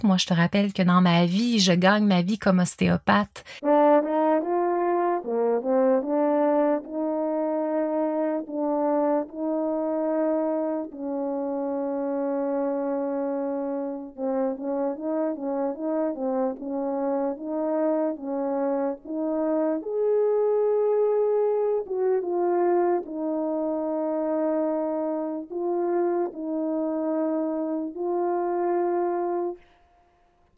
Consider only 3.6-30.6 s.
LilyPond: \new Staff \with { instrumentName = "horn" } { \time 4/4 \tempo 4 = 74 d'8 dis'8 f'4 ais8 c'8 d'4 | dis'2 d'4 dis'4~ | dis'4 cis'2.~ | cis'4 c'8 cis'8 dis'8 cis'8 dis'8 c'8 |
cis'4 dis'4 cis'4 dis'4 | gis'2~ gis'8 fis'8 f'4 | dis'2. f'4 | dis'2 f'2 | }